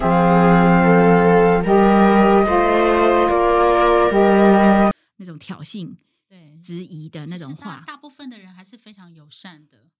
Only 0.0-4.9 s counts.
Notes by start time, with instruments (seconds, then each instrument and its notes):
0.00 cello F3, saxophone C4, viola G#4, flute F5
0.83 viola A4
1.63 cello G3, saxophone G4, viola A#4, flute D#5
2.46 cello A3, saxophone F4, viola C5
3.28 cello A#3, viola A#4, flute D5
4.09 cello G3, saxophone G4, flute D#5